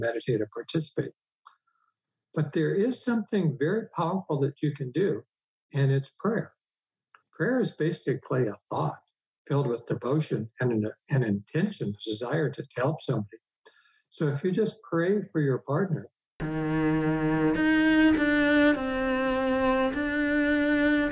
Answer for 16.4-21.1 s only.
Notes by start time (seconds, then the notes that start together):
16.40 D#3
17.54 D#4
18.16 D4
18.75 C4
19.93 D4